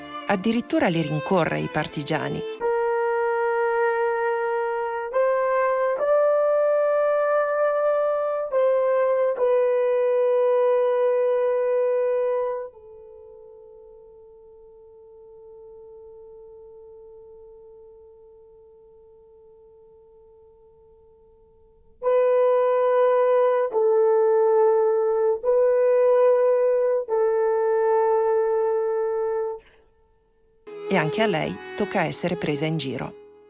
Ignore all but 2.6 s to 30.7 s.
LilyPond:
\new Staff \with { instrumentName = "horn" } { \time 4/4 \tempo 4 = 71 ais'2. c''4 | d''2. c''4 | b'1 | a'1~ |
a'1~ | a'2. b'4~ | b'4 a'2 b'4~ | b'4 a'2. | }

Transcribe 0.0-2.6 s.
addirittura li rincorre i partigiani